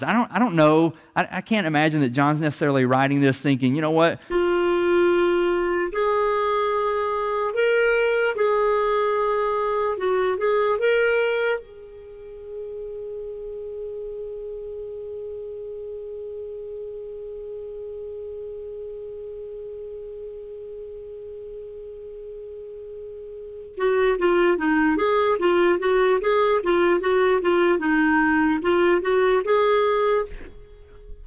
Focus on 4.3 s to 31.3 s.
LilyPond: \new Staff \with { instrumentName = "clarinet" } { \time 4/4 \tempo 4 = 74 f'2 gis'2 | ais'4 gis'2 fis'8 gis'8 | ais'4 gis'2.~ | gis'1~ |
gis'1~ | gis'1 | fis'8 f'8 dis'8 gis'8 f'8 fis'8 gis'8 f'8 | fis'8 f'8 dis'4 f'8 fis'8 gis'4 | }